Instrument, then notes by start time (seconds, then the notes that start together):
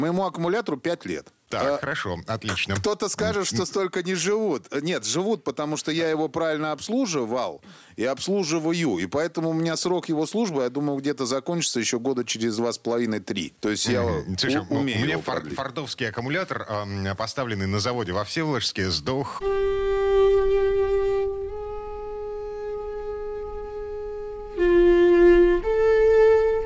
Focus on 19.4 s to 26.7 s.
viola
19.40 G4
21.47 G#4
24.57 F4
25.63 A4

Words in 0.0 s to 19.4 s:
Моему аккумулятору 5 лет. Так, А, хорошо, отлично. Кто-то скажет, что столько не живут. Нет, живут, потому что я его правильно обслуживал и обслуживаю. И поэтому у меня срок его службы, я думаю, где-то закончится еще года через два с половиной-три. То есть я. Слушай, у- умею у меня фор- фордовский аккумулятор, эм, поставленный на заводе во Всеволожске, сдох